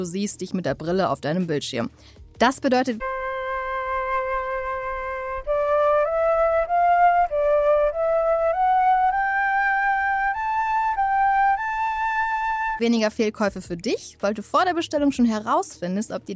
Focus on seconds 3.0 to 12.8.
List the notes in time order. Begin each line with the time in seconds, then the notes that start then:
3.00 C5
5.46 D5
6.04 E5
6.67 F5
7.30 D5
7.91 E5
8.52 F#5
9.11 G5
10.33 A5
10.96 G5
11.56 A5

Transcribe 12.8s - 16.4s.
weniger Fehlkäufe für dich, weil du vor der Bestellung schon herausfindest, ob dir